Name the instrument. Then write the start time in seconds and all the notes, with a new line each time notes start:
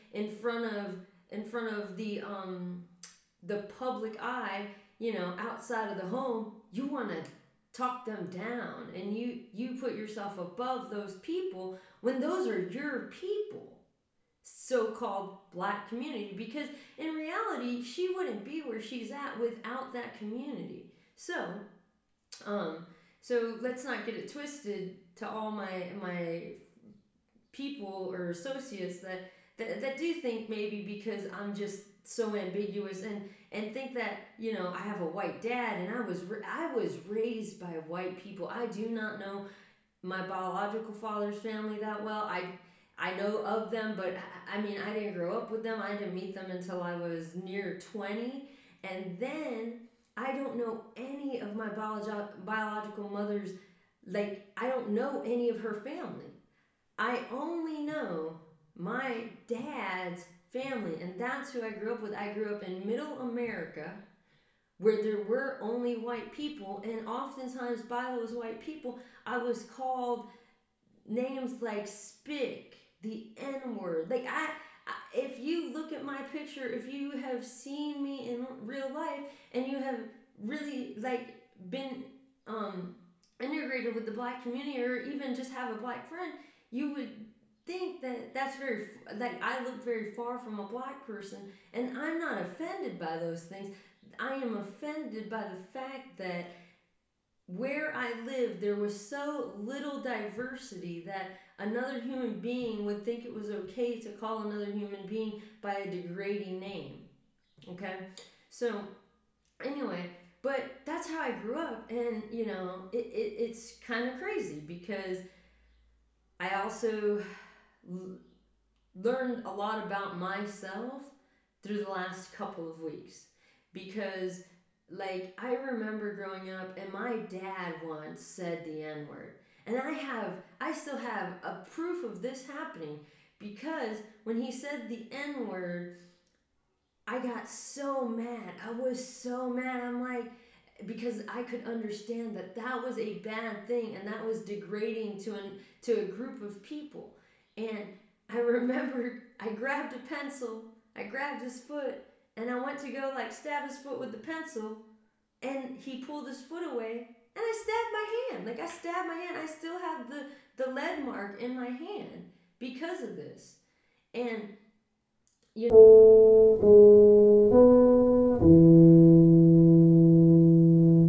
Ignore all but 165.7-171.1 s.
tuba
165.70 A3
166.61 G#3
167.51 B3
168.41 E3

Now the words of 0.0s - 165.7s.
in front of in front of the um the public eye, you know, outside of the home, you want to talk them down and you you put yourself above those people when those are your people so-called black community because in reality she wouldn't be where she's at without that community. So um so let's not get it twisted to all my my people or associates that that, that do think maybe because I'm just so ambiguous and and think that you know I have a white dad and I was I was raised by white people. I do not know my biological father's family that well. I I know of them, but I mean I didn't grow up with them. I didn't meet them until I was near 20 and then I don't know any of my biologi- biological mother's, like, I don't know any of her family. I only know my dad's family, and that's who I grew up with. I grew up in middle America where there were only white people, and oftentimes by those white people, I was called names like Spick, the N word. Like, I if you look at my picture, if you have seen me in real life and you have really like been um, integrated with the black community or even just have a black friend, you would think that that's very like I look very far from a black person and I'm not offended by those things. I am offended by the fact that where I lived, there was so little diversity that another human being would think it was okay to call another human being by a degrading name. Okay? So, anyway, but that's how I grew up, and you know, it, it, it's kind of crazy because I also l- learned a lot about myself through the last couple of weeks because like I remember growing up and my dad once said the N word. And I have I still have a proof of this happening because when he said the N word, I got so mad. I was so mad. I'm like because I could understand that that was a bad thing and that was degrading to an to a group of people. And I remember I grabbed a pencil, I grabbed his foot, and I went to go like stab his foot with the pencil, and he pulled his foot away, and I stabbed my hand. Like I stabbed my hand. I still have the the lead mark in my hand because of this. And you